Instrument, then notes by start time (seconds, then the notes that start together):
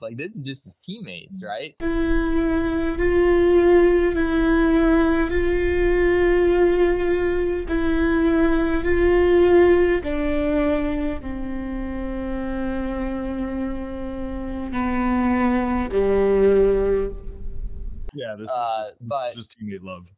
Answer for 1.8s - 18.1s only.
viola
1.80 E4
2.98 F4
4.15 E4
5.30 F4
7.68 E4
8.84 F4
10.03 D4
11.21 C4
14.71 B3
15.91 G3